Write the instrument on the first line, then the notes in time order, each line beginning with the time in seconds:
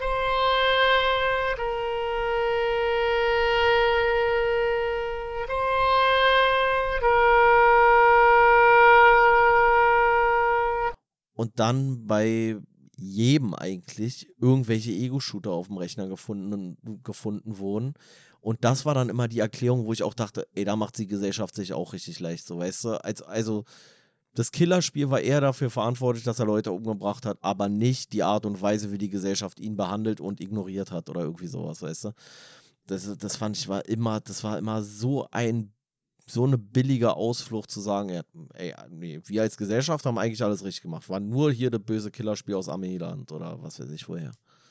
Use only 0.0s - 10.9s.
oboe
0.00 C5
1.57 A#4
5.48 C5
7.01 A#4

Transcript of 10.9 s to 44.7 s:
und dann bei jedem eigentlich irgendwelche Ego-Shooter auf dem Rechner gefunden, gefunden wurden. Und das war dann immer die Erklärung, wo ich auch dachte, ey, da macht die Gesellschaft sich auch richtig leicht, so weißt du? Als, also, das Killerspiel war eher dafür verantwortlich, dass er Leute umgebracht hat, aber nicht die Art und Weise, wie die Gesellschaft ihn behandelt und ignoriert hat oder irgendwie sowas, weißt du? Das, das fand ich war immer, das war immer so ein, so eine billige Ausflucht zu sagen, ja, ey, nee, wir als Gesellschaft haben eigentlich alles richtig gemacht. War nur hier das böse Killerspiel aus Armeeland oder was weiß ich woher.